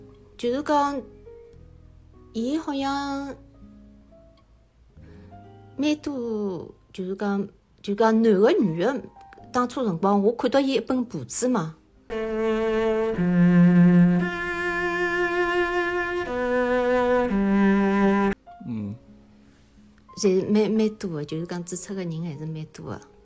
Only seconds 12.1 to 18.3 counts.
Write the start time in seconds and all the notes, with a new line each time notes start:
12.10 A3
13.17 F3
14.19 F4
16.26 B3
17.29 G3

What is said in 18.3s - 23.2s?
嗯，侪蛮蛮多个，就是讲注册个人还是蛮多个。